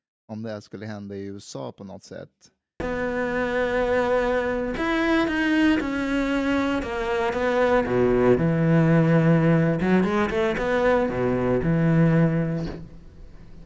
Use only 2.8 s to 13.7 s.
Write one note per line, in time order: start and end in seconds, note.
2.80 4.74 B3
4.77 5.27 E4
5.27 5.79 D#4
5.80 6.82 C#4
6.82 7.33 A#3
7.33 7.85 B3
7.86 8.37 B2
8.37 9.79 E3
9.80 10.03 F#3
10.03 10.29 G#3
10.30 10.56 A3
10.57 11.09 B3
11.09 11.61 B2
11.62 12.66 E3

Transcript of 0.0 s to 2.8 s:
om det här skulle hända i USA på något sätt